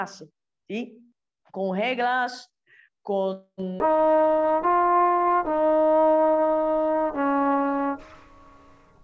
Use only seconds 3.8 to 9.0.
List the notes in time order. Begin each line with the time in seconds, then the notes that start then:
3.80 D#4
4.63 F4
5.45 D#4
7.14 C#4